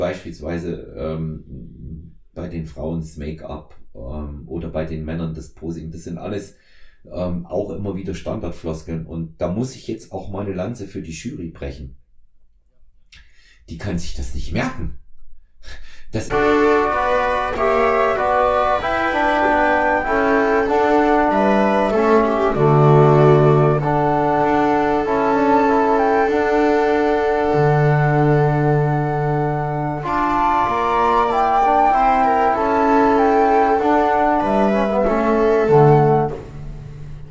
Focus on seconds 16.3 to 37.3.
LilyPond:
<<
  \new Staff \with { instrumentName = "flute" } { \time 4/4 \tempo 4 = 96 d''2 e''4 d''4 | g''2. fis''4 | e''2 d''2 | fis''2 a''4. g''8 |
fis''1~ | fis''2 a''4 ais''4 | g''2 a''4 g''4 | fis''4 e''2 fis''4 | }
  \new Staff \with { instrumentName = "viola" } { \time 4/4 a'4 b'4 cis''4 b'4~ | b'2 a'2 | b'4 a'8 g'8 fis'2 | a'1~ |
a'1~ | a'2 d''2~ | d''4 c''8 ais'8 a'2~ | a'4 b'4 a'2 | }
  \new Staff \with { instrumentName = "trombone" } { \time 4/4 fis'2 g'4 fis'4 | e'8 d'4. e'4 d'4~ | d'4 cis'4 a2 | d'2 e'8 d'8 e'4 |
d'1~ | d'2 f'2 | e'8 d'8 e'2. | d'4. cis'16 b16 cis'4 a4 | }
  \new Staff \with { instrumentName = "double bass" } { \time 4/4 d'4 b4 ais4 b4 | e'4 b4 cis'4 d'4 | g4 a4 d2~ | d4 d'4 cis'2 |
d'2 d2~ | d2 d'4 ais4~ | ais4 c'4 cis'2 | d'4 g4 a4 d4 | }
>>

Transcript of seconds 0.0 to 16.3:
beispielsweise ähm, bei den Frauen das Make-up ähm, oder bei den Männern das Posing, das sind alles ähm, auch immer wieder Standardfloskeln. Und da muss ich jetzt auch mal eine Lanze für die Jury brechen. Die kann sich das nicht merken. Das